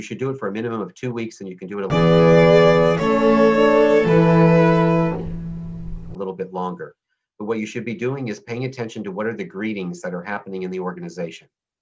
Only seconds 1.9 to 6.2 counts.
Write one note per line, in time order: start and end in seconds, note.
1.90 2.98 E3
1.90 2.98 B3
1.90 2.98 G#4
1.90 2.97 D5
2.98 4.05 A3
2.98 3.52 C#4
2.98 5.15 A4
2.98 4.05 C#5
3.52 4.05 D4
4.05 5.12 E3
4.05 5.15 E4
4.05 5.15 B4